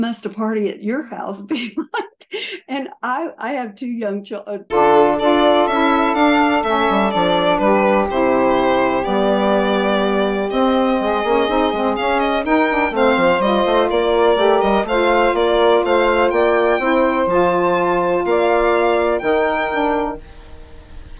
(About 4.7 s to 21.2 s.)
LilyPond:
<<
  \new Staff \with { instrumentName = "violin" } { \time 4/4 \tempo 4 = 124 a'4 d''4 e''4 f''4 | e''4 d''4 b'4 c''4~ | c''4 d''2. | dis''2. f''8 dis''8 |
g''4 f''4 dis''4 d''4~ | d''8 dis''8 f''4 d''4 f''4 | g''2 a''2 | f''2 g''2 | }
  \new Staff \with { instrumentName = "saxophone" } { \time 4/4 f'4 a'2.~ | a'2 g'2~ | g'1~ | g'4 gis'2. |
ais'4 c''2 ais'4~ | ais'4 c''4 ais'4 c''4 | d''4 c''2. | d''2 ais'2 | }
  \new Staff \with { instrumentName = "saxophone" } { \time 4/4 d'4 f'4 e'4 d'4 | cis'4 d'2 e'4~ | e'4 b2. | c'4. cis'8 dis'8 c'8 cis'4 |
dis'8 d'8 c'4 f'2 | g'4 f'2.~ | f'4 e'4 f'2~ | f'2 dis'4 d'4 | }
  \new Staff \with { instrumentName = "bassoon" } { \time 4/4 d4 d'4 cis'4 d'4 | a8 g8 f4 g4 c4~ | c4 g2. | c'4 gis8 ais8 c'8 gis8 cis'4 |
dis'4 a8 f8 g8 a8 ais4 | a8 g8 a4 ais4 a4 | ais4 c'4 f2 | ais2 dis2 | }
>>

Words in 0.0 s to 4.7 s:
must a party at your house be like? And I, I have two young ch- uh,